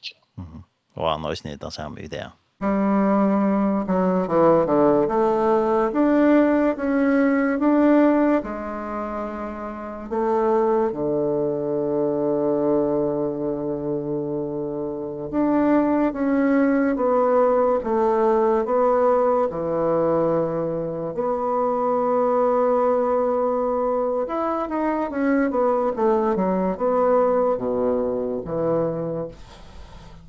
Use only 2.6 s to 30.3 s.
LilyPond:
\new Staff \with { instrumentName = "bassoon" } { \time 4/4 \tempo 4 = 72 g4. fis8 e8 d8 a4 | d'4 cis'4 d'4 gis4~ | gis4 a4 d2~ | d2.~ d16 d'8.~ |
d'16 cis'4 b4 a4 b8.~ | b16 e2 b4.~ b16~ | b2 e'8 dis'8 cis'8 b8 | a8 fis8 b4 b,4 e4 | }